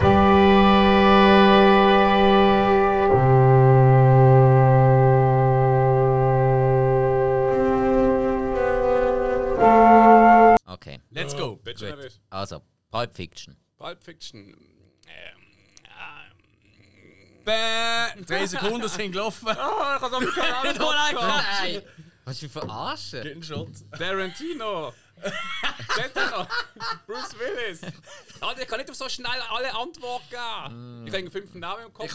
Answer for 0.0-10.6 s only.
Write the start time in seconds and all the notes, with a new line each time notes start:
0.00 G3 G4 B4 D5
3.08 C3 C5 E5
7.50 C4
8.54 B3
9.56 A3 A4 F5